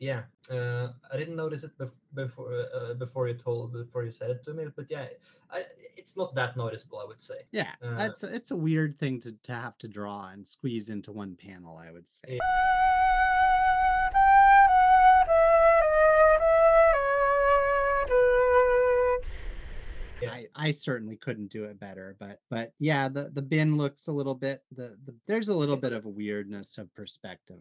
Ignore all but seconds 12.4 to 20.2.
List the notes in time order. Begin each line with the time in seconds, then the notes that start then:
12.40 F#5
14.13 G5
14.67 F#5
15.27 E5
15.81 D#5
16.39 E5
16.93 C#5
18.08 B4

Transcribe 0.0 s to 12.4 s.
Yeah, uh, I didn't notice it bef- before uh, before you told before you said it to me. But yeah, I, it's not that noticeable, I would say. Yeah, Uh, that's it's a weird thing to, to have to draw and squeeze into one panel. I would say.